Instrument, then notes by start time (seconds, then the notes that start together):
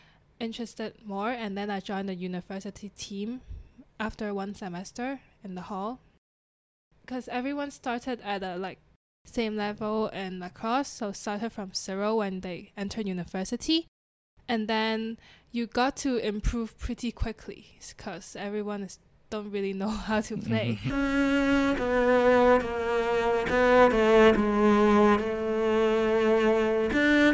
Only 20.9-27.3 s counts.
cello
20.90 C#4
21.78 B3
22.60 A#3
23.49 B3
23.91 A3
24.35 G#3
25.19 A3
26.92 D4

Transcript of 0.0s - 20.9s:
interested more, and then I joined the university team after one semester in the hall. Because everyone started at a like same level in lacrosse, so started from zero when they entered university, and then you got to improve pretty quickly because everyone is don't really know how to play.